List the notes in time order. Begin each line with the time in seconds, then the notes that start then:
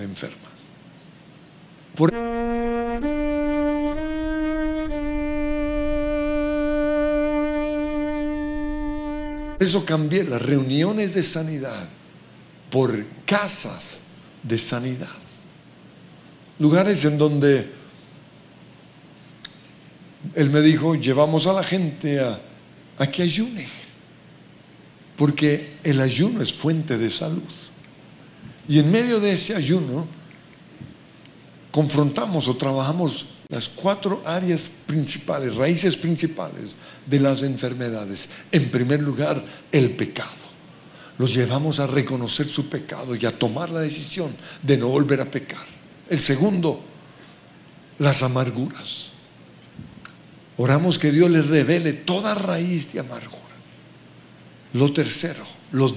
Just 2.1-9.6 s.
2.10 A#3
3.02 D4
3.95 D#4
4.89 D4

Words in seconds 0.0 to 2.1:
de enfermas. Por